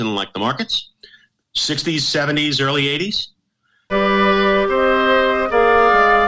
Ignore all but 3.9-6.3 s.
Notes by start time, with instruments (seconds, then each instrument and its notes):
3.90 bassoon G3, clarinet G4, oboe B4, flute D5
4.68 bassoon C4, oboe C5
4.74 flute D#5
5.49 bassoon A#3, clarinet G#4, oboe D5, flute F5
5.92 bassoon G#3